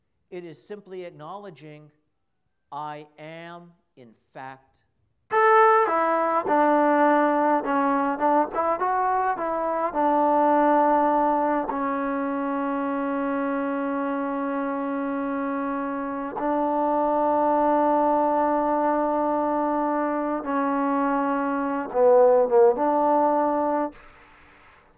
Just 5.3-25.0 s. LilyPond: \new Staff \with { instrumentName = "trombone" } { \time 4/4 \tempo 4 = 103 a'4 e'4 d'2 | cis'4 d'8 e'8 fis'4 e'4 | d'2. cis'4~ | cis'1~ |
cis'2. d'4~ | d'1~ | d'2 cis'2~ | cis'8 b4 ais8 d'2 | }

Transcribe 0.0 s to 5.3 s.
it is simply acknowledging I am, in fact,